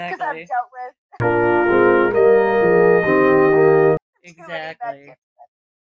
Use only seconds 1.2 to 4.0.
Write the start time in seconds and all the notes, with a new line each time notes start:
1.20 A#3 D4 F4 A#4
1.68 G#3 C4
2.10 G3 A#3 A#4 D#5
2.60 F3 G#4
3.02 D#3 C4 G4
3.53 A#3